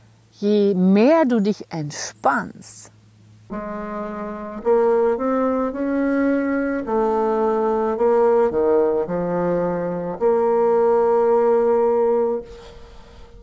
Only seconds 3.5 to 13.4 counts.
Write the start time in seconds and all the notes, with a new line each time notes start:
3.50 G#3
4.63 A#3
5.17 C4
5.72 C#4
6.86 A3
7.97 A#3
8.50 D#3
9.07 F3
10.19 A#3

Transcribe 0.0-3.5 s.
je mehr du dich entspannst,